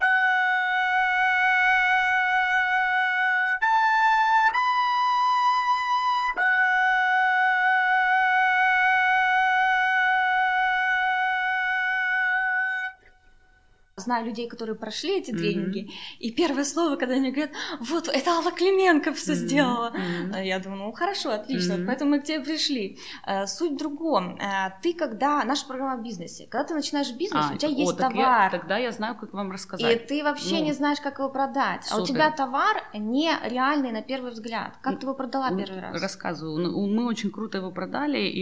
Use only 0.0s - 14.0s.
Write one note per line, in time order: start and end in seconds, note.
0.00 3.61 F#5
3.61 4.52 A5
4.53 6.35 B5
6.36 12.95 F#5